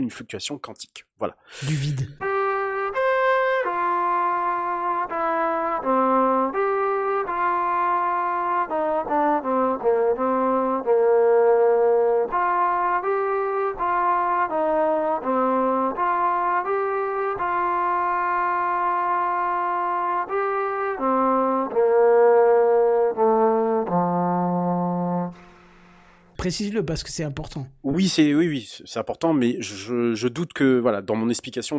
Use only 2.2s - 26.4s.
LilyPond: \new Staff \with { instrumentName = "trombone" } { \time 4/4 \tempo 4 = 83 g'4 c''4 f'2 | e'4 c'4 g'4 f'4~ | f'4 dis'8 d'8 c'8 ais8 c'4 | ais2 f'4 g'4 |
f'4 dis'4 c'4 f'4 | g'4 f'2.~ | f'4 g'4 c'4 ais4~ | ais4 a4 f2 | }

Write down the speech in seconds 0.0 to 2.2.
une fluctuation quantique. Voilà. Du vide.